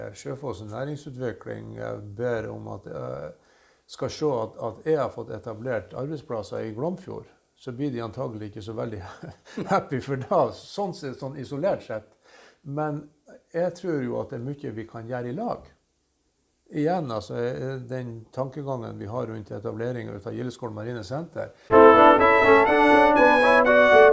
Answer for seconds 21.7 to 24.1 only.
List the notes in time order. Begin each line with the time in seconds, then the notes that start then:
21.70 A3 C4 E4 A4
21.93 B3 D4
22.16 C#4 E4 A4 E5
22.43 A3 C#4
22.65 D4 F#5
22.92 C#4
23.15 B3 B4 G#5
23.41 E4 C#5
23.64 F#4 D5 F#5
23.92 A3